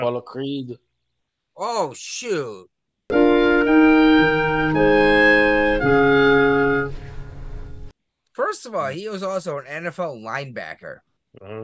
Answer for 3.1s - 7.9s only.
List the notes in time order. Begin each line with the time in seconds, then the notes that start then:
3.10 D4 F4 A#4 F5
3.65 D#4 G5
4.18 D#3
4.72 G#3 C5 G#5
5.79 C#3 C#4 G#4 F5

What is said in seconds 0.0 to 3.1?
Apollo Creed. Oh shoot.